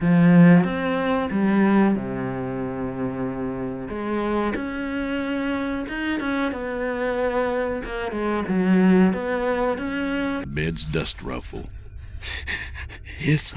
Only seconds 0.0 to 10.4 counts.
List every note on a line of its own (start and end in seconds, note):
0.01 0.64 F3
0.64 1.29 C4
1.30 1.95 G3
1.95 3.88 C3
3.88 4.53 G#3
4.55 5.85 C#4
5.88 6.20 D#4
6.20 6.52 C#4
6.52 7.82 B3
7.84 8.11 A#3
8.11 8.44 G#3
8.48 9.13 F#3
9.13 9.78 B3
9.78 10.43 C#4